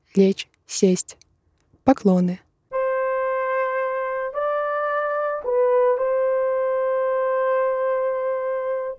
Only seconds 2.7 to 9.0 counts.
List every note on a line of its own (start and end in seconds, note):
2.71 4.33 C5
4.33 5.42 D5
5.44 5.97 B4
5.97 8.97 C5